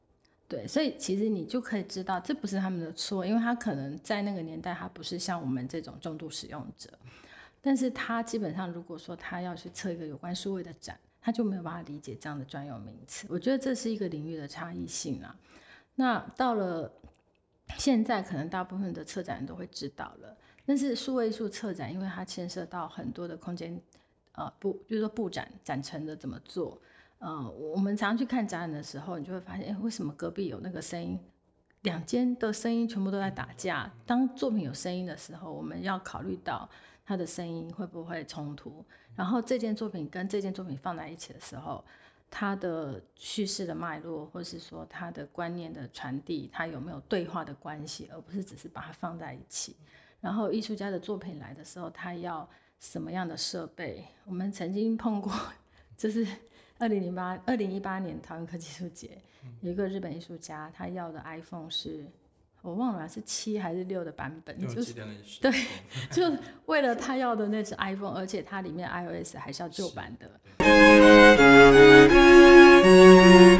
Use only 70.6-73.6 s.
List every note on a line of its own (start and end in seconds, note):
70.60 71.36 G#3
70.60 71.34 D#4
70.60 71.37 C5
70.60 70.99 G#5
71.01 71.37 F#5
71.36 72.10 C#3
71.36 71.74 C#4
71.36 72.11 G#4
71.36 71.71 F5
71.71 72.09 D#4
71.71 72.08 F#5
72.09 72.82 C#4
72.09 72.83 F4
72.09 73.59 C#5
72.09 72.83 G#5
72.82 73.56 F#3
72.82 73.20 F#4
72.82 73.57 A#5
73.21 73.58 F4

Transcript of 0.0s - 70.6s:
对，所以其实你就可以知道这不是他们的错，因为他可能在那个年代他不是像我们这种重度使用者，但是他基本上如果说他要去测一个有关数位的展，他就没有办法理解这样的专有名词。我觉得这是一个领域的差异性啊。那到了现在，可能大部分的策展人都会知道了。但是数位数策展，因为它牵涉到很多的空间，呃，布，就是说布展展陈的怎么做。呃，我们常去看展览的时候，你就会发现，哎，为什么隔壁有那个声音？两间的声音全部都在打架。当作品有声音的时候，我们要考虑到它的声音会不会冲突。然后这件作品跟这件作品放在一起的时候。他的叙事的脉络，或是说他的观念的传递，他有没有对话的关系，而不是只是把它放在一起。然后艺术家的作品来的时候，他要什么样的设备？我们曾经碰过，就是二零零八、二零一八年桃园科技艺术节，有一个日本艺术家，他要的 iPhone 是 我忘了是七还是六的版本，就是对，就 为了他要的那只 iPhone，而且它里面 iOS 还是要旧版的。